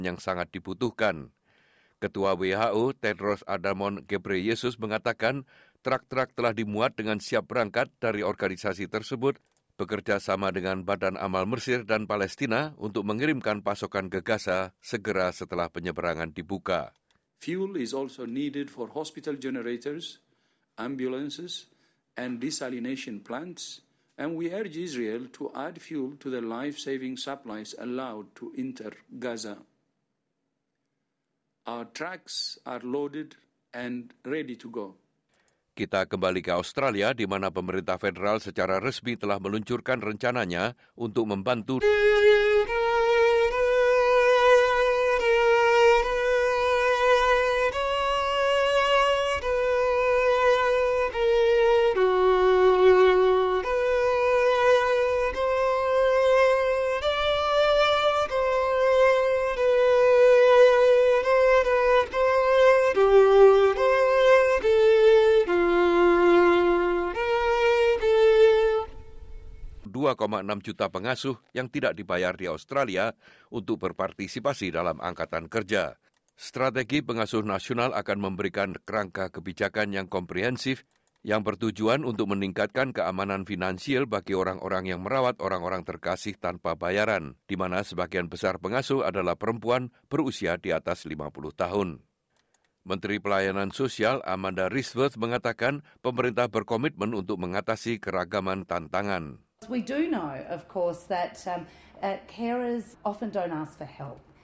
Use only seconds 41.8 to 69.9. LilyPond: \new Staff \with { instrumentName = "violin" } { \time 4/4 \tempo 4 = 71 gis'4 ais'4 b'2 | ais'4 b'2 cis''4~ | cis''4 b'2 ais'4 | fis'2 b'2 |
c''2 d''4. c''8~ | c''4 b'2 c''8 b'8 | c''4 g'4 c''4 a'4 | f'2 ais'4 a'4 | }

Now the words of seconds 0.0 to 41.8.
yang sangat dibutuhkan. Ketua WHO Tedros Adhanom Ghebreyesus mengatakan truk-truk telah dimuat dengan siap berangkat dari organisasi tersebut bekerja sama dengan Badan Amal Mesir dan Palestina untuk mengirimkan pasokan ke Gaza segera setelah penyeberangan dibuka. Fuel is also needed for hospital generators, ambulances, and desalination plants, and we urge Israel to add fuel to the life saving supplies allowed to enter Gaza. Our trucks are loaded and ready to go. Kita kembali ke Australia di mana pemerintah federal secara resmi telah meluncurkan rencananya untuk membantu